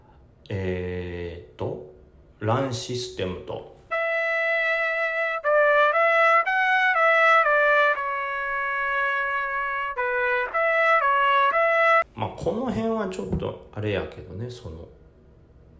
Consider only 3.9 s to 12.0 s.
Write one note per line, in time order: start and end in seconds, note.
3.90 5.43 E5
5.43 5.92 D5
5.92 6.43 E5
6.45 6.94 F#5
6.94 7.44 E5
7.44 7.94 D5
7.95 9.96 C#5
9.96 10.47 B4
10.53 11.00 E5
11.00 11.51 C#5
11.52 12.02 E5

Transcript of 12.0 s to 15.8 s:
まあ、この辺はちょっと、あれやけどね、その、